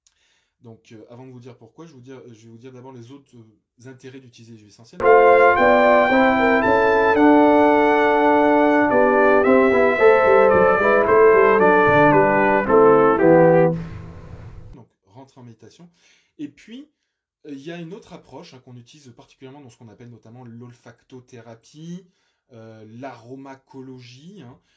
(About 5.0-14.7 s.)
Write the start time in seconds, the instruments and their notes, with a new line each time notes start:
5.00 tuba A3, trombone F4, horn C5, trumpet F5
5.56 tuba B3, horn D5, trumpet G5
6.09 tuba C4, trombone E4, horn C5
6.38 horn A#4
6.60 tuba C#4, horn A4, trumpet A5
7.13 tuba D4, trombone D4, trumpet F#5
8.90 tuba B3, horn G4, trumpet D5
9.44 trombone C4, tuba C4, trumpet E5
9.71 tuba B3, trombone E4
9.97 tuba A3, trombone A4, horn C5
10.25 tuba G3
10.49 tuba F#3, trumpet D5
10.78 tuba G#3, trombone E4, horn B4
11.05 tuba A3, horn A4, trumpet C5
11.33 tuba G3
11.59 tuba F#3, trombone D4, trumpet D5
11.87 tuba D3
12.11 tuba G3, horn G4, trumpet B4
12.64 tuba A3, trombone C4, horn E4, trumpet A4
13.18 tuba E3, trombone B3, trumpet G4